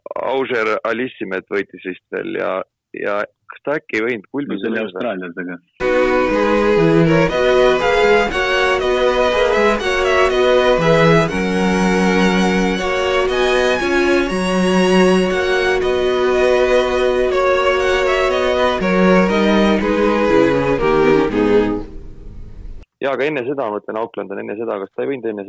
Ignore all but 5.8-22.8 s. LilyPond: <<
  \new Staff \with { instrumentName = "violin" } { \time 4/4 \tempo 4 = 120 b'2~ b'8 cis''8 dis''4 | f''4 fis''4 dis''4. e''8 | fis''8 e''8 dis''4 e''4 fis''4~ | fis''2. gis''4~ |
gis''4 ais''2 fis''4 | dis''2. cis''4 | fis''8 e''8 dis''4 cis''4 dis''4 | b'2 ais'4 gis'4 | }
  \new Staff \with { instrumentName = "violin" } { \time 4/4 fis'4 gis'4. ais'8 b'4~ | b'4 cis''4 b'2 | cis''4 b'2 ais'4~ | ais'2 cis''4 dis''4 |
cis''1 | b'2. cis''4~ | cis''4. b'8 ais'2 | gis'2 g'4 dis'4 | }
  \new Staff \with { instrumentName = "viola" } { \time 4/4 dis'2 e'4 fis'4 | gis'4 fis'2 gis'4 | fis'2 gis'4 cis'4~ | cis'2 fis'2 |
f'4 fis'2.~ | fis'1~ | fis'2. dis'4~ | dis'4 e'8 cis'8 ais8 b16 cis'16 b4 | }
  \new Staff \with { instrumentName = "cello" } { \time 4/4 b4 gis4 e4 b4 | ais8 gis8 ais4 b4 ais8 gis8 | ais4 b4 e4 fis4~ | fis2 ais4 b4 |
cis'4 fis2 ais4 | b2. ais4~ | ais4 b4 fis4 g4 | gis4 cis4 dis4 gis,4 | }
>>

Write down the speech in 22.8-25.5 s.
jaa, aga enne seda, ma mõtlen Auckland on enne seda, kas ta ei võinud enne